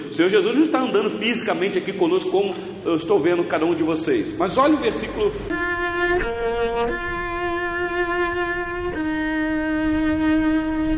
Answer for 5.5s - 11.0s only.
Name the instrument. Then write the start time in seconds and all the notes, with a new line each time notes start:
cello
5.50 F4
6.22 A#3
6.88 F4
8.94 D#4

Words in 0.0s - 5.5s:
O Senhor Jesus não está andando fisicamente aqui conosco, como eu estou vendo cada um de vocês. Mas olha o versículo